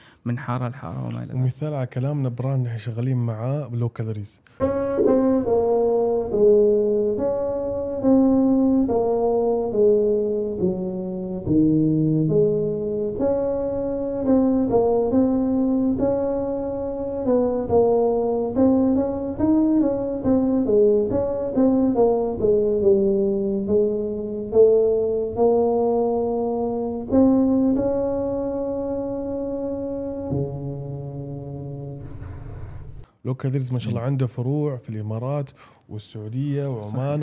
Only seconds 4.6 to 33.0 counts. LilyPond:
\new Staff \with { instrumentName = "tuba" } { \time 4/4 \tempo 4 = 70 cis'8 c'8 ais4 gis4 cis'4 | c'4 ais4 gis4 fis4 | dis4 gis4 cis'4~ cis'16 c'8 ais16~ | ais16 c'4 cis'4. b8 ais8.~ |
ais16 c'8 cis'8 dis'8 cis'8 c'8 gis8 cis'8 c'16~ | c'16 ais8 gis8 g4 gis4 a8.~ | a16 ais2 c'8. cis'4~ | cis'2 cis2 | }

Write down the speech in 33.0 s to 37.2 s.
لو كالوريز ما شاء الله عنده فروع في الإمارات والسعودية وعمان صحيح.